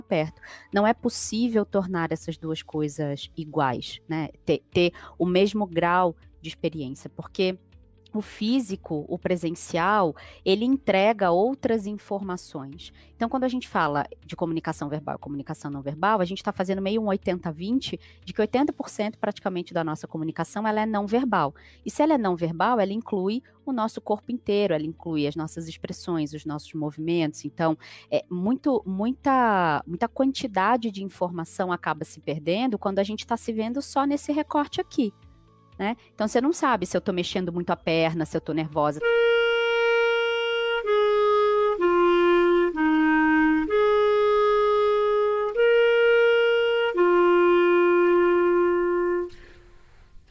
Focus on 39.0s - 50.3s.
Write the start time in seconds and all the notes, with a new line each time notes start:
39.00 A#4
40.84 G#4
41.78 F4
42.72 D#4
43.67 G#4
45.55 A#4
46.94 F4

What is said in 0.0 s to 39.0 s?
perto. Não é possível tornar essas duas coisas iguais, né? Ter, ter o mesmo grau de experiência, porque o físico, o presencial, ele entrega outras informações. Então, quando a gente fala de comunicação verbal e comunicação não verbal, a gente está fazendo meio um 80-20, de que 80% praticamente da nossa comunicação ela é não verbal. E se ela é não verbal, ela inclui o nosso corpo inteiro, ela inclui as nossas expressões, os nossos movimentos. Então, é muito, muita, muita quantidade de informação acaba se perdendo quando a gente está se vendo só nesse recorte aqui. Né? Então você não sabe se eu estou mexendo muito a perna, se eu estou nervosa,